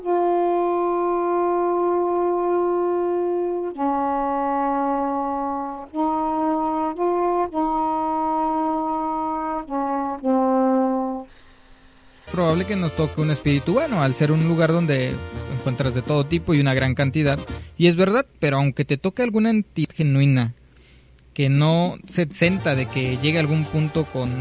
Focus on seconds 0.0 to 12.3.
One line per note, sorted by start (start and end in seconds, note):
0.00 3.72 F4
3.72 5.86 C#4
5.90 6.94 D#4
6.94 7.47 F4
7.49 9.63 D#4
9.64 10.17 C#4
10.19 11.26 C4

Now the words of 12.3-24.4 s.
probable que nos toque un espíritu bueno, al ser un lugar donde encuentras de todo tipo y una gran cantidad. Y es verdad, pero aunque te toque alguna entidad genuina que no se exenta de que llegue a algún punto con